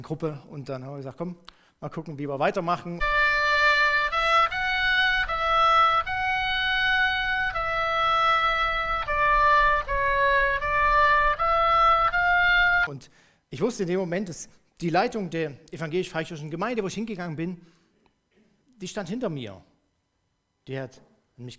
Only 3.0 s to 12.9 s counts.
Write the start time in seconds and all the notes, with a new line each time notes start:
3.00 D5
4.10 E5
4.51 F#5
5.27 E5
6.06 F#5
7.54 E5
9.07 D5
9.87 C#5
10.60 D5
11.38 E5
12.11 F5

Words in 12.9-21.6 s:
Und ich wusste in dem Moment, dass die Leitung der evangelisch-freikirchlichen Gemeinde, wo ich hingegangen bin, die stand hinter mir. Die hat an mich